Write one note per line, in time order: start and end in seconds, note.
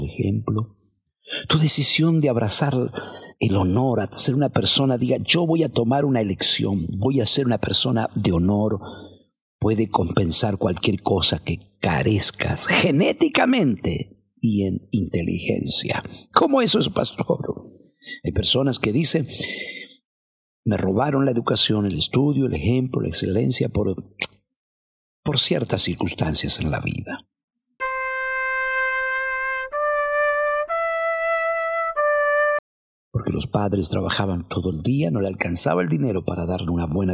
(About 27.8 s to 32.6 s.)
27.80 29.70 C5
29.71 30.67 D5
30.68 31.95 E5
31.95 32.59 D5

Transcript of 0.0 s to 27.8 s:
el ejemplo? Tu decisión de abrazar el honor, a ser una persona, diga, yo voy a tomar una elección, voy a ser una persona de honor, puede compensar cualquier cosa que carezcas genéticamente y en inteligencia. ¿Cómo eso es, pastor? Hay personas que dicen, me robaron la educación, el estudio, el ejemplo, la excelencia por, por ciertas circunstancias en la vida.